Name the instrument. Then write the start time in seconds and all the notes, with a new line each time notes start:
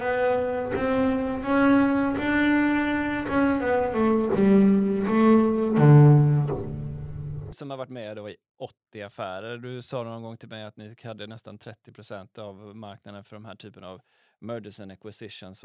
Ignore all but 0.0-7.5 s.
double bass
0.00 B3
0.75 C4
1.43 C#4
2.18 D4
3.28 C#4
3.60 B3
3.94 A3
4.34 G3
5.06 A3
5.77 D3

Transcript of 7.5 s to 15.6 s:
som har varit med då i 80 affärer, du sa någon gång till mig att ni hade nästan 30 procent av marknaden för de här typen av mergers and acquisitions